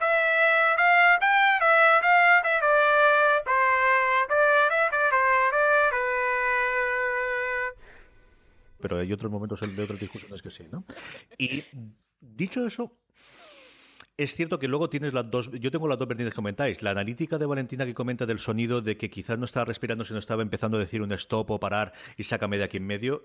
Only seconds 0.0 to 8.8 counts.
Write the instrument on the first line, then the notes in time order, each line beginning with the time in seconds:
trumpet
0.00 E5
0.77 F5
1.20 G5
1.60 E5
2.02 F5
2.43 E5
2.61 D5
3.46 C5
4.29 D5
4.69 E5
4.91 D5
5.11 C5
5.51 D5
5.91 B4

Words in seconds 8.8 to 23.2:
pero hay otros momentos de otras discusiones que sí, ¿no? Y dicho eso, es cierto que luego tienes las dos. Yo tengo las dos vertientes que comentáis. La analítica de Valentina que comenta del sonido, de que quizás no estaba respirando, sino estaba empezando a decir un stop o parar y sácame de aquí en medio.